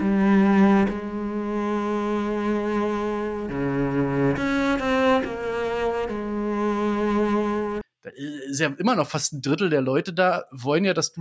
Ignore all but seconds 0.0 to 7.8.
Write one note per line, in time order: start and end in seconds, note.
0.00 0.87 G3
0.89 3.49 G#3
3.49 4.36 C#3
4.36 4.79 C#4
4.79 5.22 C4
5.24 6.08 A#3
6.08 7.81 G#3